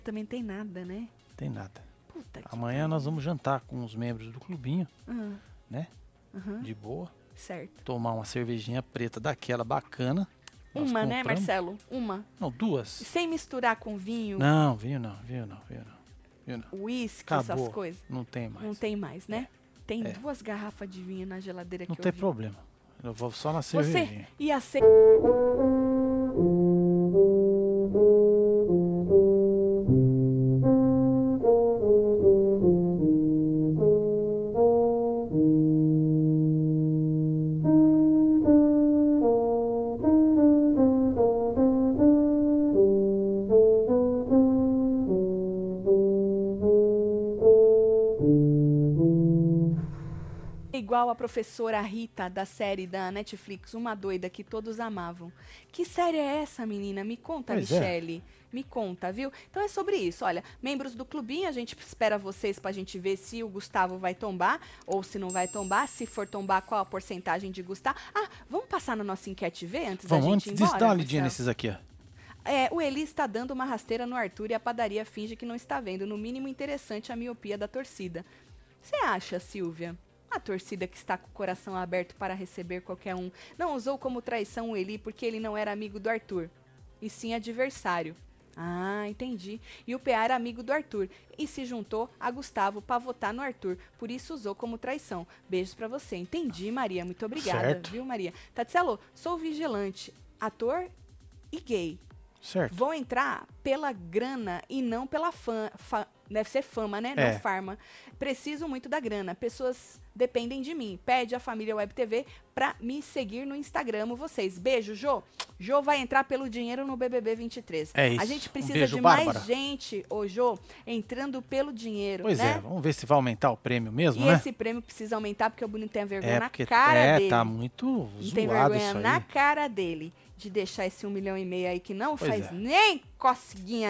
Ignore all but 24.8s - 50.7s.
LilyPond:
\new Staff \with { instrumentName = "tuba" } { \time 4/4 \tempo 4 = 77 a8 b8 c'4 f4 g4 | gis4 f8 g4 c4 c'8~ | c'8 ais8 gis8 g8 f8 dis4 gis8~ | gis8 ais4 dis2~ dis8~ |
dis8 dis'4 d'4 ais4 dis'8 | d'8 c'8 ais8 c'8 d'4 g4 | a8 b8 c'4 fis4 g4 | gis4 a4 d4 e4 | }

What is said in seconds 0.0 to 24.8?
também tem nada, né? Tem nada. Puta que Amanhã nós vamos jantar com os membros do clubinho, Ah, né? aham, De boa. certo. Tomar uma cervejinha preta daquela bacana. Nós Uma, né, Marcelo? Uma. Não, duas. Sem misturar com vinho, Não, viu não, viu não, viu não. Viu não. uísque, Acabou. essas coisas. Não tem mais. Não tem mais, né? Tem É. duas garrafas de vinho na geladeira Não que tem eu vi. problema. Eu vou só na Você ia ser